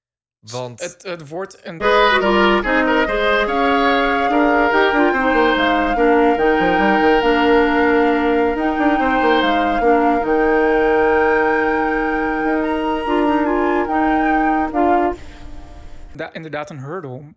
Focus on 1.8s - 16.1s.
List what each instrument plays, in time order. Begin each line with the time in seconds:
1.80 bassoon G#3, clarinet G#4, oboe B4, flute D#5
2.11 clarinet F#4
2.20 bassoon G3, clarinet F4, oboe A#4, flute D5
2.62 bassoon C4, clarinet D#4, oboe G#4, flute D#5
2.86 oboe A#4
3.07 bassoon G#3, clarinet G#4, oboe C5
3.46 bassoon C#4, oboe C#5, flute F5
4.28 bassoon D4, oboe A#4
4.71 bassoon D#4, clarinet G4, flute G5
4.92 bassoon D4, clarinet F4
5.12 bassoon C4, clarinet D#4, oboe C5
5.32 bassoon A#3
5.56 bassoon G#3, flute F5
5.95 bassoon A#3, clarinet D4, oboe A#4
6.36 bassoon D#3, clarinet D#4, flute G5
6.59 bassoon F3
6.78 bassoon G3
7.00 bassoon D#3
7.21 bassoon A#3, clarinet D4, flute F5
8.54 bassoon D#4, clarinet D#4, flute G5
8.78 bassoon D4
8.99 bassoon C4, oboe C5
9.21 bassoon A#3
9.41 bassoon G#3, flute F5
9.79 bassoon A#3, clarinet D4, oboe A#4
10.20 bassoon D#3, clarinet D#4, flute G5
12.43 bassoon D#4
12.62 flute A#5
13.05 bassoon D4, clarinet F4
13.26 clarinet D#4
13.44 clarinet F4, flute G#5
13.86 bassoon D#4, clarinet D#4, flute G5
14.71 bassoon D4, clarinet F4, flute F5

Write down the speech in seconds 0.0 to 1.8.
Want Het, het wordt